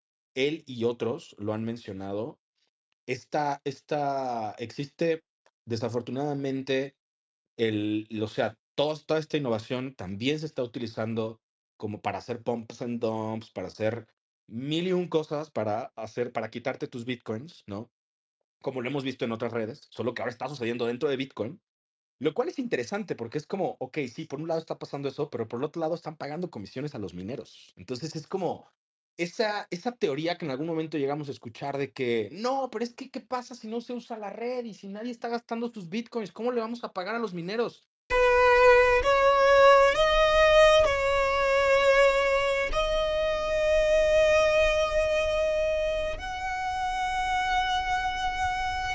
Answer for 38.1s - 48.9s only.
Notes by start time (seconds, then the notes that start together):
38.10 B4
39.03 C#5
39.94 D#5
40.85 C#5
42.72 D#5
46.17 F#5